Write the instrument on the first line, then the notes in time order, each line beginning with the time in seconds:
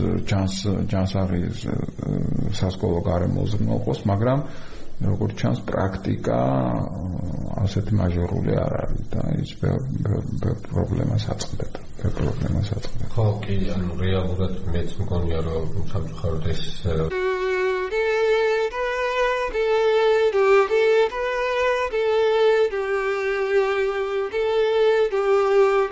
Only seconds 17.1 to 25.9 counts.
violin
17.10 F#4
17.90 A4
18.70 B4
19.53 A4
20.32 G4
20.69 A4
21.10 B4
21.90 A4
22.70 G4
24.31 A4
25.10 G4